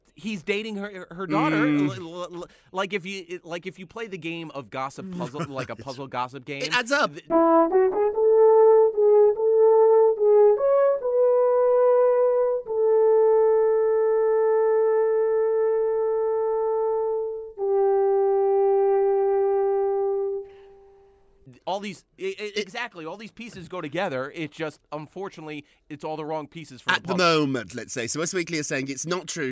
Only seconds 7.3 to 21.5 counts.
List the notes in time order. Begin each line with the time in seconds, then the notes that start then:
7.30 E4
7.71 F#4
7.92 G#4
8.14 A4
8.93 G#4
9.35 A4
10.17 G#4
10.57 C#5
11.01 B4
12.66 A4
17.57 G4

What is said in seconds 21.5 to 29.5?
all these i- i- exactly all these pieces go together. It's just unfortunately it's all the wrong pieces for At the the moment, let's say. So Us Weekly are saying it's not true.